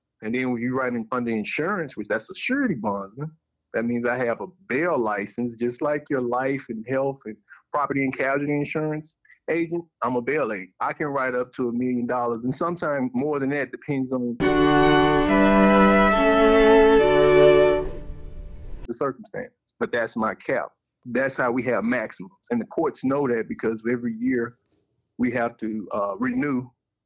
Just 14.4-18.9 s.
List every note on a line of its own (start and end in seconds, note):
14.40 15.26 D3
14.40 16.11 D4
14.40 15.26 F#4
14.40 15.27 F#5
15.26 16.12 G3
15.26 16.10 B4
15.26 16.99 E5
16.10 16.98 A3
16.10 17.00 C#4
16.10 17.81 A4
16.98 17.84 D3
16.98 17.85 F#4
16.98 17.84 D5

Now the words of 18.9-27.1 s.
the circumstances. But that's my cap that's how we have maximums. And the courts know that because every year we have to uh, renew